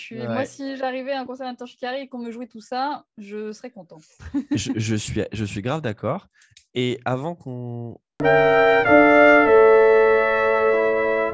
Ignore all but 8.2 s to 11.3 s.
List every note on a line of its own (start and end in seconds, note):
8.20 8.83 C#4
8.20 8.84 A#4
8.20 8.82 E5
8.20 8.84 G5
8.84 9.45 D4
8.84 10.72 A4
8.84 9.45 D5
8.84 9.46 F5
9.45 11.33 A3
9.45 11.33 C#5
9.45 11.33 E5
10.72 11.33 E4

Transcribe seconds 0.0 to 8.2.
Je suis... Moi, si j'arrivais à un concert d'Interchikari et qu'on me jouait tout ça, je serais content. je, suis, je suis grave d'accord. Et avant qu'on.